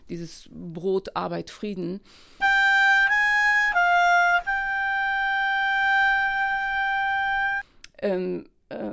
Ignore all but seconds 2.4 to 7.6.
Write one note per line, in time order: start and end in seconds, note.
2.40 3.08 G5
3.08 3.73 G#5
3.73 4.40 F5
4.45 7.62 G5